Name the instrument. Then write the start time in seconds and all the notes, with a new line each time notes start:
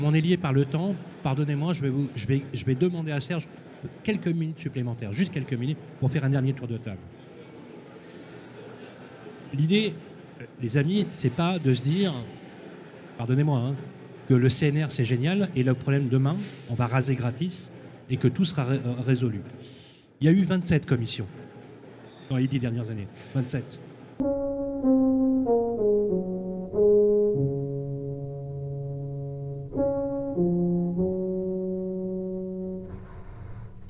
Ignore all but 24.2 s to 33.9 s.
tuba
24.20 C#4
24.82 C4
25.45 A#3
25.77 G#3
26.09 F#3
26.73 G#3
27.34 C#3
29.76 C#4
30.35 F3
30.96 F#3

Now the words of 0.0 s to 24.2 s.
on est lié par le temps, pardonnez-moi, je vais, vous, je, vais, je vais demander à Serge quelques minutes supplémentaires, juste quelques minutes, pour faire un dernier tour de table. L'idée, euh, les amis, c'est pas de se dire, pardonnez-moi, hein, que le CNR c'est génial et le problème demain, on va raser gratis et que tout sera ré- euh, résolu. Il y a eu 27 commissions dans les dix dernières années. 27.